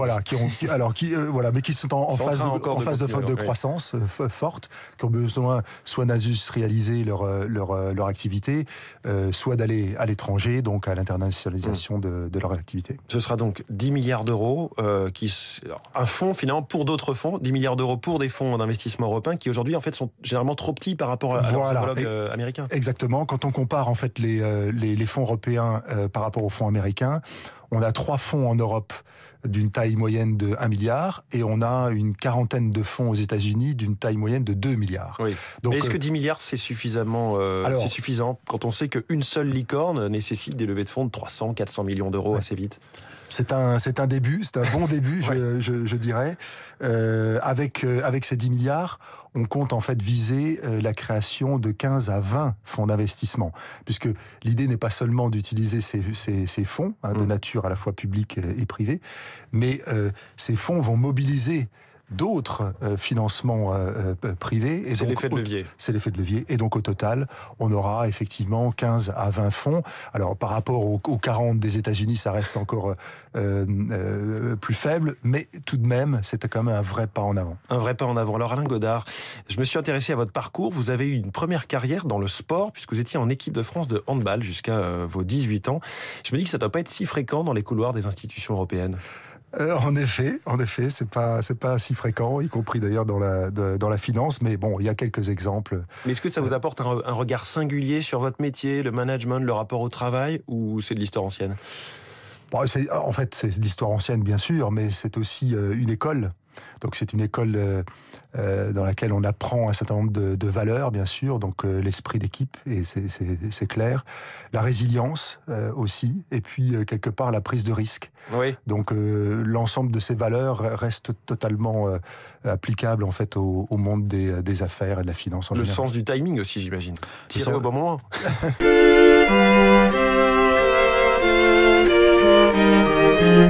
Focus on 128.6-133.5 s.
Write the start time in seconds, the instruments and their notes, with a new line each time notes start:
128.60 cello D4, viola F4, violin A4 F5
129.26 cello G3, viola G4, violin B4
129.90 cello C4, violin C5 E5
130.58 cello A#3
131.21 cello A3, viola F4, violin F5
131.87 cello A#3, violin A#4 D5
132.21 cello G#3
132.52 cello G3, viola D#4, violin D#5
132.84 cello D#3, viola G4
133.16 cello F3, viola D#4, violin G#4
133.34 viola F4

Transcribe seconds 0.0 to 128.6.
Voilà, qui ont, alors qui, euh, voilà, mais qui sont en, en phase, de, en phase de, de, de croissance euh, forte, qui ont besoin soit d'industrialiser leur leur leur activité, euh, soit d'aller à l'étranger, donc à l'internationalisation mmh. de, de leur activité. Ce sera donc 10 milliards d'euros, qui un fonds finalement pour d'autres fonds, 10 milliards d'euros pour des fonds d'investissement européens qui aujourd'hui en fait sont généralement trop petits par rapport à voilà. leur homologue américain. Exactement. Quand on compare en fait les les, fonds européens euh, par rapport aux fonds américains. On a trois fonds en Europe d'une taille moyenne de 1 milliard et on a une quarantaine de fonds aux États-Unis d'une taille moyenne de 2 milliards. Oui. Donc, est-ce que 10 milliards c'est suffisamment euh, c'est suffisant quand on sait qu'une seule licorne nécessite des levées de fonds de 300 400 millions d'euros ouais. assez vite? C'est un c'est un début, c'est un bon début ouais. je, je, je, dirais. Euh, avec euh, avec ces 10 milliards, on compte en fait viser euh, la création de 15 à 20 fonds d'investissement puisque l'idée n'est pas seulement d'utiliser ces, ces, ces fonds hein, de mmh. nature à la fois publique et privée, mais euh, ces fonds vont mobiliser d'autres euh, financements euh, euh, privés. C'est l'effet de levier. C'est l'effet de levier. Et donc au total, on aura effectivement 15 à 20 fonds. Alors par rapport aux, aux 40 des États-Unis, ça reste encore euh, plus faible, mais tout de même, c'était quand même un vrai pas en avant. Un vrai pas en avant. Alors Alain Godard, je me suis intéressé à votre parcours. Vous avez eu une première carrière dans le sport, puisque vous étiez en équipe de France de handball jusqu'à vos 18 ans. Je me dis que ça ne doit pas être si fréquent dans les couloirs des institutions européennes. Euh, en effet, en effet, c'est pas c'est pas si fréquent, y compris d'ailleurs dans la de, dans la finance, mais bon, il y a quelques exemples. Mais est-ce que ça vous apporte un, un regard singulier sur votre métier, le management, le rapport au travail, ou c'est de l'histoire ancienne? Bon, En fait, c'est de l'histoire ancienne, bien sûr, mais c'est aussi euh, une école. Donc c'est une école euh, euh, dans laquelle on apprend un certain nombre de, de valeurs, bien sûr, donc euh, l'esprit d'équipe, et c'est clair, la résilience euh, aussi, et puis euh, quelque part la prise de risque. Oui. Donc euh, l'ensemble de ces valeurs reste totalement applicable en fait au, au monde des, des, affaires et de la finance en Le général. sens du timing aussi, j'imagine. Tirer au bon moment.